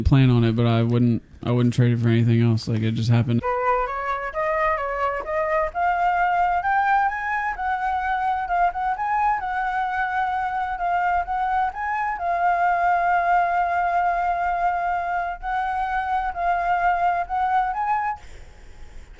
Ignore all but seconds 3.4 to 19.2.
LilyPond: \new Staff \with { instrumentName = "flute" } { \time 4/4 \tempo 4 = 130 b'4 cis''4 dis''4 cis''4 | dis''4 f''2 g''4 | gis''4 fis''2 f''8 fis''8 | gis''4 fis''2. |
f''4 fis''4 gis''4 f''4~ | f''1~ | f''2 fis''2 | f''2 fis''4 gis''4 | }